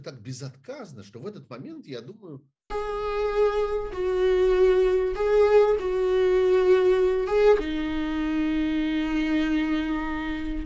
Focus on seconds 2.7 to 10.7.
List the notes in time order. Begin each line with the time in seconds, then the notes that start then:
2.70 G#4
3.92 F#4
5.15 G#4
5.79 F#4
7.27 G#4
7.59 D#4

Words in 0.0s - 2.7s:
так безотказно, что в этот момент, я думаю,